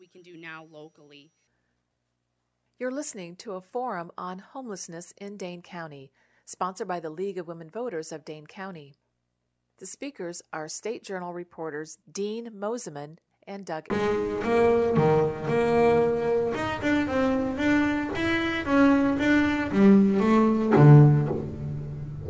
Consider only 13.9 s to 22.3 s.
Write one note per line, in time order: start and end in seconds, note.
13.90 14.43 G#3
14.44 14.96 A#3
14.96 15.47 D#3
15.47 16.53 A#3
16.54 16.81 D#4
16.82 17.07 D4
17.07 17.57 C4
17.57 18.10 D4
18.15 18.65 E4
18.65 19.18 C#4
19.18 19.71 D4
19.72 20.20 G3
20.20 20.73 A3
20.76 21.28 D3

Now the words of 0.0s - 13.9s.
we can do now locally. You're listening to a forum on homelessness in Dane County, sponsored by the League of Women Voters of Dane County. The speakers are State Journal reporters Dean Mosiman and Doug